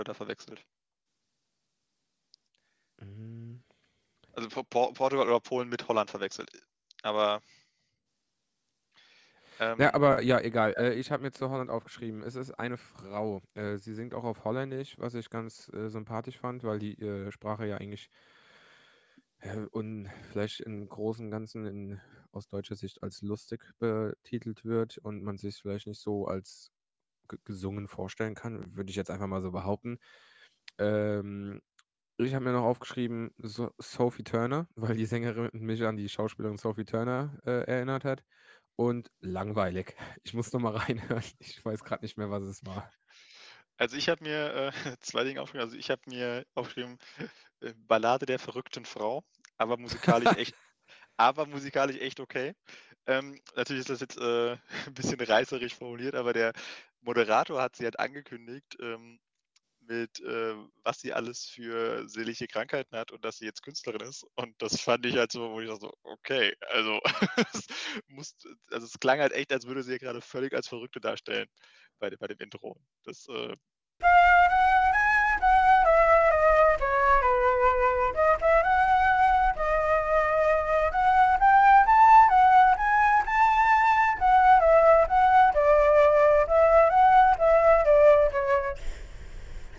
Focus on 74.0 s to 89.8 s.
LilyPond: \new Staff \with { instrumentName = "flute" } { \time 4/4 \tempo 4 = 130 f''4 fis''4 gis''4 fis''4 | e''4 dis''4 cis''4 b'4~ | b'4 dis''8 e''8 fis''2 | dis''2. fis''4 |
g''4 a''4 fis''4 gis''4 | a''2 fis''4 e''4 | fis''4 d''2 e''4 | fis''4 e''4 d''4 cis''4 | }